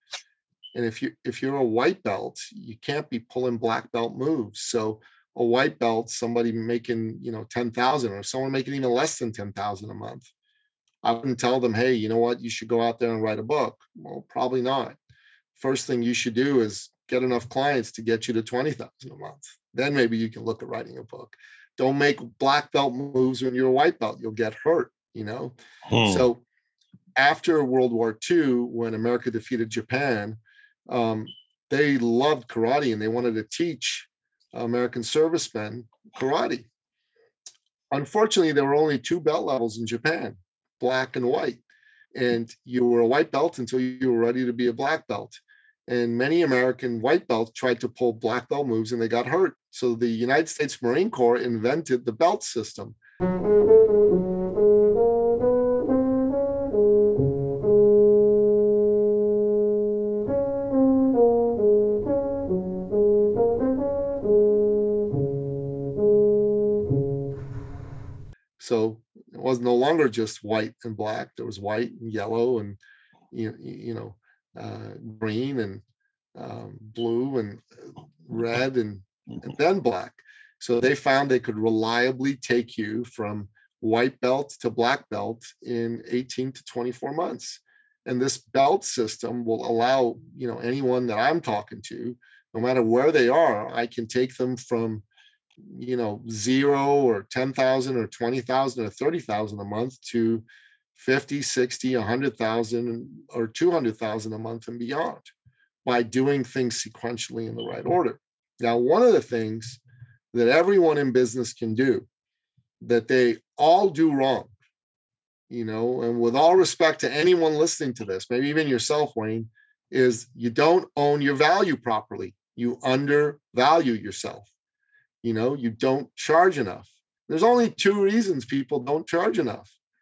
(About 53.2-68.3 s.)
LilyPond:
\new Staff \with { instrumentName = "tuba" } { \time 4/4 \tempo 4 = 136 fis8 gis8 a8 gis8 fis4 gis4 | ais4 b4 c'4 cis'4 | gis4 cis4 gis2~ | gis1 |
cis'4 c'4 ais4 gis4 | cis'4 fis4 gis4 ais8 c'8 | cis'4 gis2 cis4~ | cis4 gis2 cis4 | }